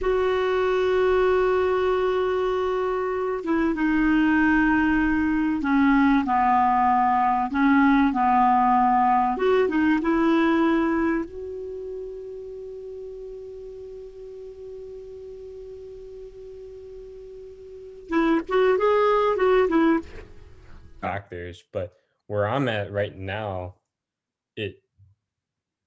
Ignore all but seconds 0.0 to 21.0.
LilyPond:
\new Staff \with { instrumentName = "clarinet" } { \time 4/4 \tempo 4 = 96 fis'1~ | fis'4. e'8 dis'2~ | dis'4 cis'4 b2 | cis'4 b2 fis'8 dis'8 |
e'2 fis'2~ | fis'1~ | fis'1~ | fis'4 e'8 fis'8 gis'4 fis'8 e'8 | }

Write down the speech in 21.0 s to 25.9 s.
factors but where i'm at right now it